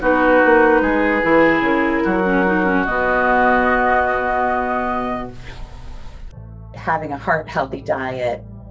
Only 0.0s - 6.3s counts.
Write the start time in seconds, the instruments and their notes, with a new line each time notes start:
0.00 bassoon B3, clarinet D#4, oboe F#4, flute B4
0.45 bassoon A#3
0.81 bassoon G#3, oboe G#4
1.22 bassoon E3, clarinet E4
1.60 bassoon C#3, flute A#4
2.03 bassoon F#3, oboe F#4
2.24 clarinet C#4
2.46 clarinet D#4
2.64 clarinet C#4
2.84 bassoon B2, clarinet B3, flute D#5